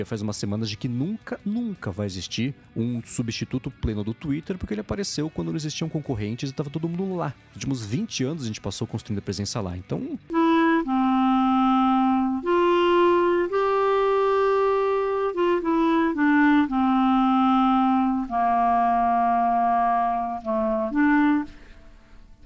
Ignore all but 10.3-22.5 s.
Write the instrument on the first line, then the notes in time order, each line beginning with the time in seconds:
clarinet
10.30 E4
10.84 C4
12.43 F4
13.49 G4
15.34 F4
15.61 E4
16.14 D4
16.67 C4
18.28 A#3
20.42 A3
20.90 D4